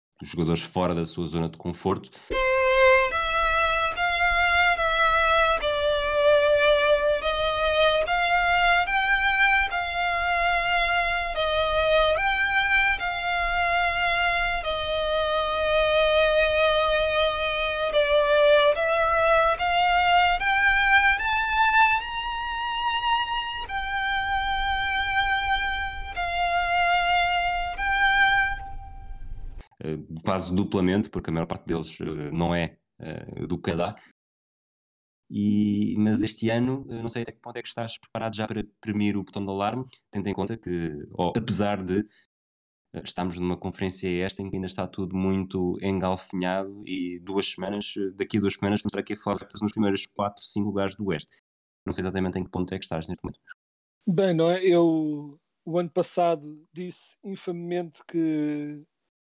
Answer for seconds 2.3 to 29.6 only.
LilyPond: \new Staff \with { instrumentName = "violin" } { \time 4/4 \tempo 4 = 73 c''4 e''4 f''4 e''4 | d''2 dis''4 f''4 | g''4 f''2 dis''4 | g''4 f''2 dis''4~ |
dis''2. d''4 | e''4 f''4 g''4 a''4 | ais''2 g''2~ | g''4 f''2 g''4 | }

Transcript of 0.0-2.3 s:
os jogadores fora da sua zona de conforto,